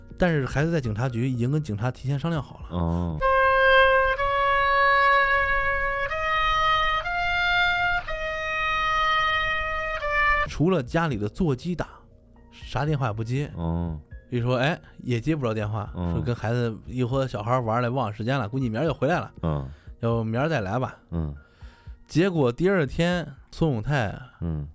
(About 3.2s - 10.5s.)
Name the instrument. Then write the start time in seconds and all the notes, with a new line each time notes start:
oboe
3.20 C5
4.17 C#5
6.09 D#5
7.04 F5
8.07 D#5
10.00 D5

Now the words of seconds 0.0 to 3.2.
但是孩子在警察局已经跟警察提前商量好了，哦。